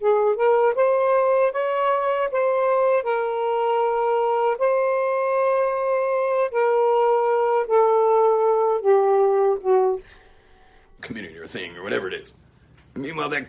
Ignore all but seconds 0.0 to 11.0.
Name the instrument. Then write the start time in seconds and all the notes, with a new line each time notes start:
saxophone
0.00 G#4
0.35 A#4
0.75 C5
1.52 C#5
2.31 C5
3.03 A#4
4.58 C5
6.51 A#4
7.67 A4
8.80 G4
9.60 F#4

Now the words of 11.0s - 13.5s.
community or thing or whatever it is. Meanwhile, that